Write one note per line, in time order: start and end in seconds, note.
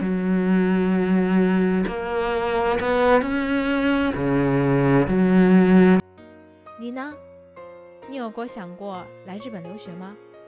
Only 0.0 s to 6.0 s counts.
0.00 1.85 F#3
1.87 2.79 A#3
2.79 3.21 B3
3.21 4.14 C#4
4.15 5.07 C#3
5.07 6.00 F#3